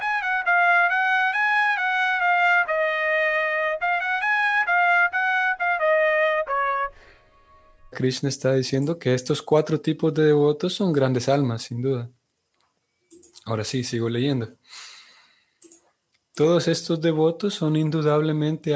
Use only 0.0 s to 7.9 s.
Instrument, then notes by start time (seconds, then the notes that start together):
trumpet
0.00 G#5
0.22 F#5
0.45 F5
0.89 F#5
1.33 G#5
1.77 F#5
2.20 F5
2.67 D#5
3.80 F5
4.00 F#5
4.21 G#5
4.66 F5
5.12 F#5
5.59 F5
5.79 D#5
6.47 C#5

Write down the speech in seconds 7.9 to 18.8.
Krishna está diciendo que estos cuatro tipos de devotos son grandes almas, sin duda. Ahora sí, sigo leyendo. Todos estos devotos son indudablemente